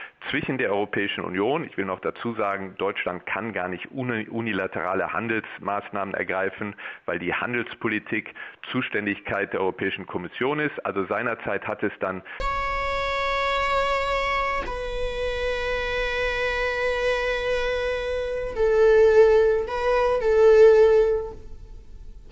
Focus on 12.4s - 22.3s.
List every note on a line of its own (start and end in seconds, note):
12.40 14.62 C#5
14.66 18.55 B4
18.55 19.66 A4
19.67 20.20 B4
20.20 21.31 A4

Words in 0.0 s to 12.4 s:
zwischen der Europäischen Union. Ich will noch dazu sagen, Deutschland kann gar nicht unilaterale Handelsmaßnahmen ergreifen, weil die Handelspolitik Zuständigkeit der Europäischen Kommission ist. Also seinerzeit hat es dann